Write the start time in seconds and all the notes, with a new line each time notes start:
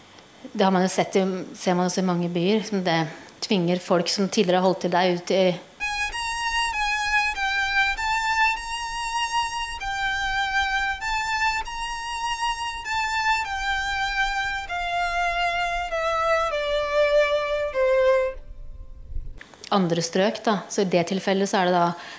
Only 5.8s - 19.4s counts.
5.80 G#5
6.12 A#5
6.73 G#5
7.34 G5
7.97 A5
8.56 A#5
9.80 G5
11.00 A5
11.65 A#5
12.84 A5
13.44 G5
14.68 F5
15.90 E5
16.51 D5
17.72 C5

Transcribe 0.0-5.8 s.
Det har man jo sett, ser man også i mange byer. Som det tvinger folk som tidligere har holdt til deg, ut i